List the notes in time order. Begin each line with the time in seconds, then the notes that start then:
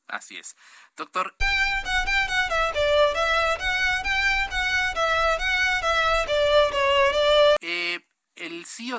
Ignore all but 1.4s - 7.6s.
1.40 G5
1.85 F#5
2.06 G5
2.27 F#5
2.49 E5
2.74 D5
3.14 E5
3.59 F#5
4.03 G5
4.50 F#5
4.95 E5
5.38 F#5
5.82 E5
6.27 D5
6.71 C#5
7.13 D5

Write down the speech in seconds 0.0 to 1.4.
Así es. Doctor,